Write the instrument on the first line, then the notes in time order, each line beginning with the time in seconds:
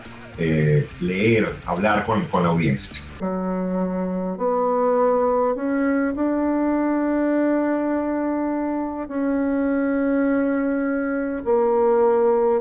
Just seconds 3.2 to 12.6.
bassoon
3.20 F#3
4.37 B3
5.55 C#4
6.15 D4
9.07 C#4
11.45 A#3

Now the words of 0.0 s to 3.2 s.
eh, leer, hablar con, con, la audiencia.